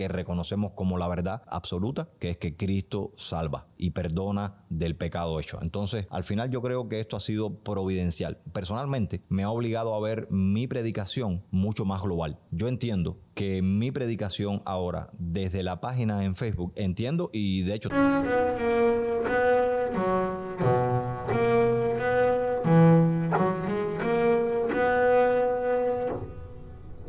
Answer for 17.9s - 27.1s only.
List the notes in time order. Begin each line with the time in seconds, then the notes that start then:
17.90 C#4
18.24 B3
18.58 A#3
19.27 B3
19.94 F#3
20.61 B2
21.31 A#3
21.98 B3
22.64 E3
23.36 F#3
23.67 G#3
24.02 A#3
24.72 B3